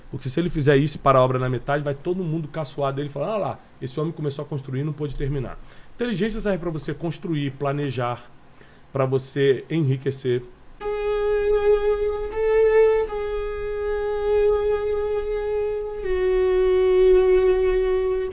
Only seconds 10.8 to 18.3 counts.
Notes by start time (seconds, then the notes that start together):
10.80 G#4
12.32 A4
13.07 G#4
16.03 F#4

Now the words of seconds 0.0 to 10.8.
Porque se ele fizer isso e parar a obra na metade, vai todo mundo caçoar dele e falar: ah lá, esse homem começou a construir e não pôde terminar. Inteligência serve para você construir, planejar, para você enriquecer,